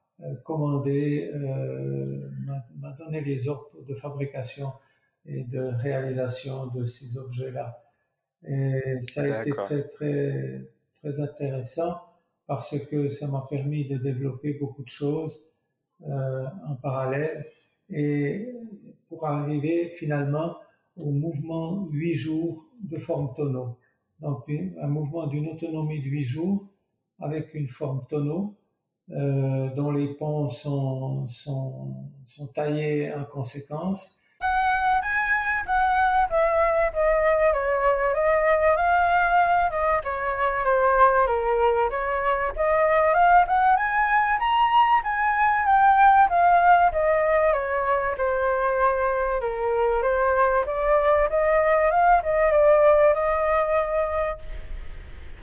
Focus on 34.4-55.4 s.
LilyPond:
\new Staff \with { instrumentName = "flute" } { \time 4/4 \tempo 4 = 96 fis''4 gis''4 fis''4 e''4 | dis''4 cis''4 dis''4 f''4~ | f''8 dis''8 cis''4 c''4 ais'4 | cis''4 dis''4 f''8 fis''8 gis''4 |
ais''4 gis''4 g''4 f''4 | dis''4 cis''4 c''2 | ais'4 c''4 d''4 dis''4 | f''8 dis''8 d''4 dis''2 | }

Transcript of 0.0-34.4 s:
commandé, euh, m'a donné les ordres de fabrication et de réalisation de ces objets-là. Et ça a été très, très, très intéressant parce que ça m'a permis de développer beaucoup de choses euh, en parallèle et pour arriver finalement au mouvement 8 jours de forme tonneau. Donc un mouvement d'une autonomie de 8 jours avec une forme tonneau euh, dont les ponts sont, sont, sont taillés en conséquence